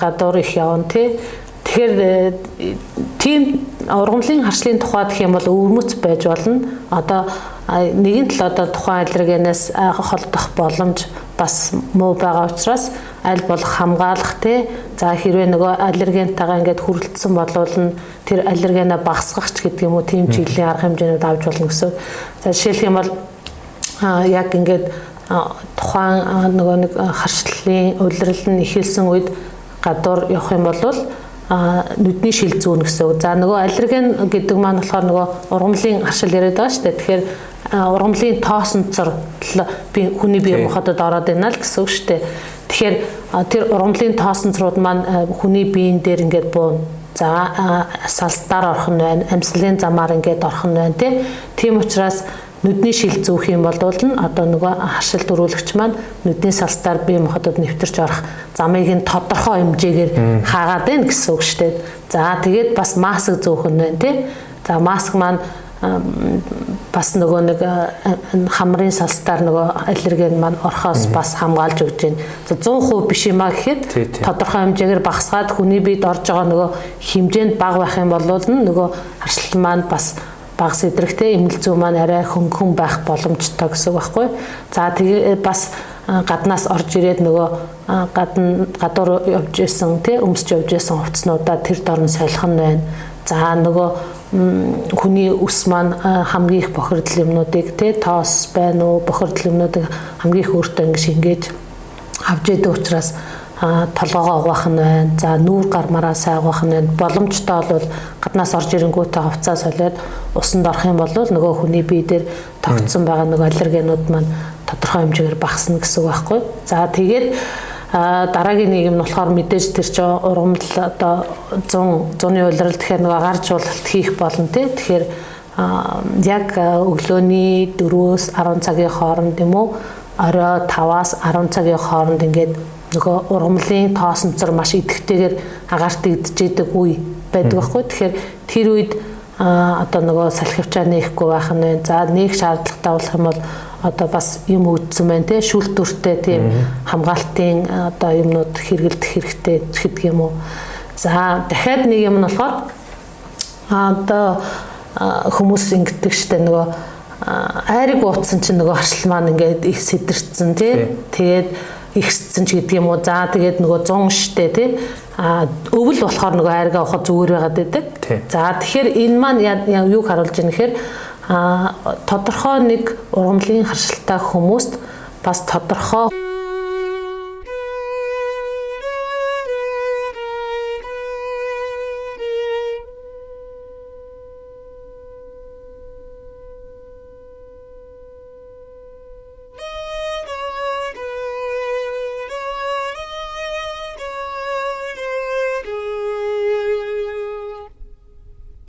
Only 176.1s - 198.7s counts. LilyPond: \new Staff \with { instrumentName = "violin" } { \time 4/4 \tempo 4 = 89 fis'2 b'2 | cis''4 b'4 ais'4 b'4~ | b'4 ais'4 b'2~ | b'1~ |
b'1 | dis''4 cis''4 b'2 | cis''4 dis''4. cis''4. | c''4 gis'2. | }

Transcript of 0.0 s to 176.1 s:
гадуур их явна тий. Тэгэхээр э, тийм ургамлын харшлын тухай гэх юм бол өвөрмөц байж болно. Одоо нэгэн тал одоо тухайн аллергенээс холдох боломж бас муу байгаа учраас аль болох хамгаалах те за хэрвээ нөгөө аллергентайгаа ингээд хүрэлтсэн болвол нь тэр аллергенаа багасгах ч гэдэг юм уу тийм чиглэлийн арга хэмжээнүүд авч болно гэсэн. За жишээлх юм бол яг ингээд тухайн нөгөө нэг харшлын улирал нь ихэлсэн үед гадуур явах юм бол нүдний шил зүүн гэсэн. За нөгөө аллерген гэдэг маань болохоор нөгөө ургамлын аршил яриад байгаа шүү дээ. Тэгэхээр ургамлын тоосонцор би хүний бие махбодод ороод байна л гэсэн үг шүү дээ. Тэгэхээр тэр ургамлын тоосонцрууд маань хүний биеийн дээр ингээд буун За салстаар орох нь байна, амьслын замаар ингээд орох нь байна тийм учраас нүдний шил зүүх юм бол нь одоо нөгөө хашил дөрүүлэгч маань нүдний салстаар бие махбодод нэвтэрч орох замыг нь тодорхой хэмжээгээр хаагаад байна гэсэн үг шүү дээ. За тэгээд бас маск зүүх нь байна тий. За маск маань бас нөгөө нэг хамрын салстаар нөгөө аллерген маань орхоос бас хамгаалж өгч байна. За 100% биш юмаа гэхэд тодорхой хэмжээгээр багасгаад хүний биед орж байгаа нөгөө хэмжээнд бага байх юм бол нөгөө харшлал маань бас багс идэрэхтэй эмнэл зүй маань арай хөнгөн байх боломжтой гэсэн үг байхгүй. За тэгээ бас гаднаас орж ирээд нөгөө гадна гадуур явж исэн тий өмсч явж исэн хувцснуудаа тэр дорн солих нь байна. За нөгөө хүний ус маань хамгийн их бохирдол юмнуудыг те тоос байна уу бохирдол юмнуудыг хамгийн их өөртөө ингэ шингээж авч яадаг учраас толгоогоо угаах нь байна. За нүүр гармаараа сайн угаах нь байна. Боломжтой бол гаднаас орж ирэнгүүтээ хувцас солиод усанд орох юм бол нөгөө хүний бие дээр тогтсон байгаа нөгөө аллергенууд маань тодорхой хэмжээгээр багасна гэсэн үг байхгүй. За тэгээд дараагийн нэг юм болохоор мэдээж тэр чинь ургамал одоо 100 100-ны улирал тэгэхээр нөгөө гарч уулалт хийх болно тий. Тэгэхээр яг өглөөний 4-өөс 10 цагийн хооронд юм уу орой 5-аас 10 цагийн хооронд ингээд нөгөө ургамлын тоосонцор маш идэвхтэйгээр агаарт идчихэдэг үе байдаг байхгүй. Тэгэхээр тэр үед одоо нөгөө салхивчаа нээхгүй байх нь байна. За нээх шаардлагатай болох юм бол одоо бас юм өгдсөн байна те шүүлтүртэй тийм хамгаалтын одоо юмнууд хэрэгэлдэх хэрэгтэй гэдэг юм уу. За дахиад нэг юм нь болохоор одоо хүмүүс ингэдэг штэ нөгөө айрыг ууцсан чинь нөгөө харшил маань ингээд их сэтэрсэн тий. Тэгээд ихссэн ч гэдэг юм уу. За тэгээд нөгөө 100 штэ тий. А өвөл болохоор нөгөө айргаа ухах зүгээр байгаад байдаг. За тэгэхээр энэ маань юуг харуулж байгаа нэхэр а тодорхой нэг ургамлын харшилтай хүмүүст бас тодорхой